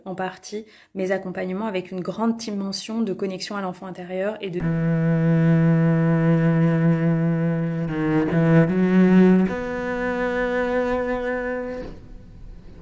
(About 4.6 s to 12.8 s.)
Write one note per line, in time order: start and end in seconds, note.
4.60 7.88 E3
7.88 8.27 D#3
8.31 8.68 E3
8.68 9.46 F#3
9.48 11.82 B3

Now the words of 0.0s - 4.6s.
en partie mes accompagnements avec une grande dimension de connexion à l'enfant intérieur et de